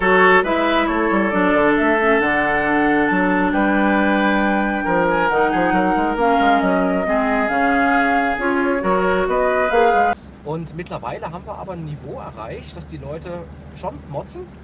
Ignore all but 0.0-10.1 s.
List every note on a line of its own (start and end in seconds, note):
0.00 0.43 F#3
0.00 0.44 F#4
0.00 0.43 A4
0.00 0.44 C#5
0.43 0.87 G#3
0.43 1.31 E4
0.43 0.87 B4
0.43 0.86 E5
0.86 1.10 A3
0.86 3.52 A4
0.86 1.30 C#5
1.10 1.32 G3
1.30 1.53 F#3
1.30 1.97 D4
1.30 1.74 D5
1.53 1.75 D3
1.76 2.20 A3
1.76 2.20 E5
2.01 2.20 C#4
2.20 3.08 D3
2.20 5.29 D4
2.20 3.06 F#5
3.06 3.53 F#3
3.06 3.50 A5
3.52 4.85 G3
3.52 4.84 B4
3.52 5.06 G5
4.84 5.30 F3
4.84 5.50 A#4
5.08 5.27 G#5
5.27 5.52 D#3
5.27 6.18 D#4
5.27 6.16 F#5
5.50 5.72 F3
5.50 5.73 G#4
5.72 5.94 F#3
5.72 7.06 A#4
5.96 6.15 G#3
6.15 6.37 A#3
6.15 7.04 C#4
6.15 6.60 F5
6.40 6.61 G#3
6.60 7.06 F#3
6.60 7.48 D#5
7.04 7.49 G#3
7.04 7.48 C4
7.04 8.83 G#4
7.48 8.37 C#3
7.48 8.36 C#4
7.48 8.36 F5
8.38 8.82 C#4
8.38 8.79 F4
8.38 9.28 C#5
8.79 9.27 F#3
8.79 9.67 F#4
8.79 9.27 A#4
9.27 9.70 B3
9.27 10.13 B4
9.27 9.70 D#5
9.70 9.92 A#3
9.70 10.13 G#4
9.70 10.13 F5
9.93 10.13 G#3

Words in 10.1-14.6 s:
Und mittlerweile haben wir aber ein Niveau erreicht, dass die Leute schon motzen,